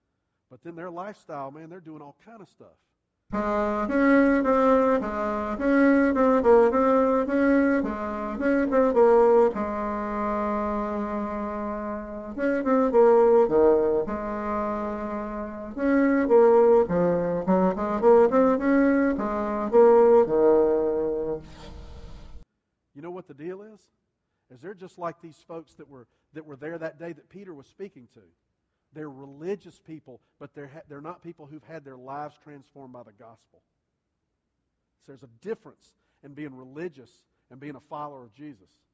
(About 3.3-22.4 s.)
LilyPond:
\new Staff \with { instrumentName = "bassoon" } { \time 4/4 \tempo 4 = 106 gis4 cis'4 c'4 gis4 | cis'4 c'8 ais8 c'4 cis'4 | gis4 cis'8 c'8 ais4 gis4~ | gis1 |
cis'8 c'8 ais4 dis4 gis4~ | gis2 cis'4 ais4 | f4 fis8 gis8 ais8 c'8 cis'4 | gis4 ais4 dis2 | }